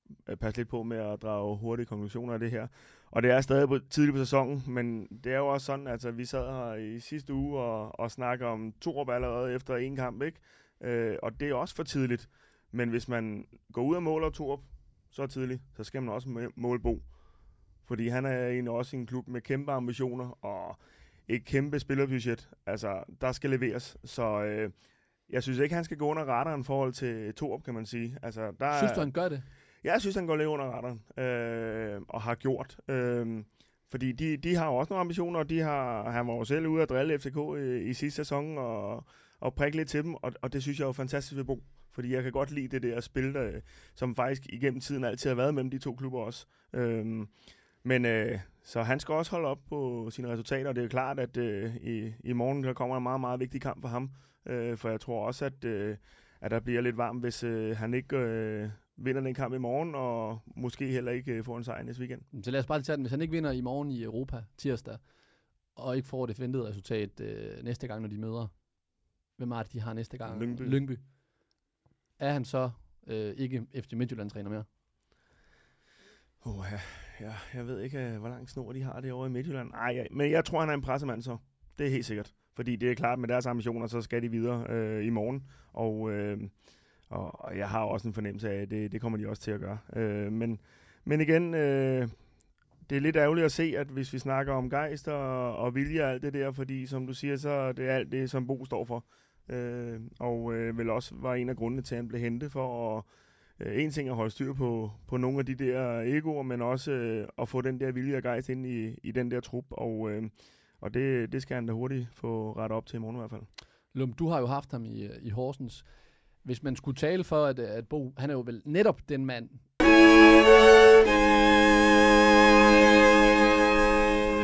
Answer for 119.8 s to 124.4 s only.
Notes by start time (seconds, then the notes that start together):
119.80 A3 E4 C#5 G#5
120.44 A4 F#5
121.05 G#3 D#4 C5 G#5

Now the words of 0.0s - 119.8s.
øh, passe lidt på med at drage hurtige konklusioner af det her. Og det er stadig på, tidligt på sæsonen, men det er jo også sådan, at altså, vi sad her i sidste uge og, og snakkede om to allerede efter en kamp, ikke? Øh, og det er også for tidligt. Men hvis man går ud og måler Torup så tidligt, så skal man også måle Bo. Fordi han er egentlig også en klub med kæmpe ambitioner og et kæmpe spillerbudget. Altså, der skal leveres. Så øh, jeg synes ikke, han skal gå under radaren i forhold til Torup, kan man sige. Altså, der synes du, han gør det? Jeg synes, han går lidt under radaren øh, og har gjort. Øh, fordi de, de har jo også nogle ambitioner, og de har, han var jo selv ude at drille FCK i, øh, i sidste sæson og, og prikke lidt til dem, og, og det synes jeg er jo fantastisk ved Bo. Fordi jeg kan godt lide det der spil, der, som faktisk igennem tiden altid har været mellem de to klubber også. Øhm, men øh, så han skal også holde op på sine resultater, og det er jo klart, at øh, i, i morgen der kommer en meget, meget vigtig kamp for ham. Øh, for jeg tror også, at, øh, at der bliver lidt varmt, hvis øh, han ikke øh, vinder den kamp i morgen, og måske heller ikke øh, får en sejr næste weekend. Så lad os bare tage den. Hvis han ikke vinder i morgen i Europa tirsdag, og ikke får det forventede resultat øh, næste gang, når de møder, hvem er det, de har næste gang? Lyngby. Lyngby. Er han så øh, ikke FC Midtjylland-træner mere? Oh, ja, ja, jeg ved ikke, øh, hvor lang snor de har det over i Midtjylland. Nej, ja, men jeg tror, han er en pressemand så. Det er helt sikkert. Fordi det er klart, at med deres ambitioner, så skal de videre øh, i morgen. Og, øh, og, og jeg har også en fornemmelse af, at det, det kommer de også til at gøre. Øh, men, men igen, øh, det er lidt ærgerligt at se, at hvis vi snakker om gejst og, og vilje og alt det der, fordi som du siger, så er det alt det, som Bo står for. Øh, og øh, vel også var en af grundene til, at han blev hentet for at øh, en ting at holde styr på, på nogle af de der egoer, men også øh, at få den der vilje og gejst ind i, i den der trup, og, øh, og det, det skal han da hurtigt få rettet op til i morgen i hvert fald. Lum, du har jo haft ham i, i Horsens. Hvis man skulle tale for, at, at Bo, han er jo vel netop den mand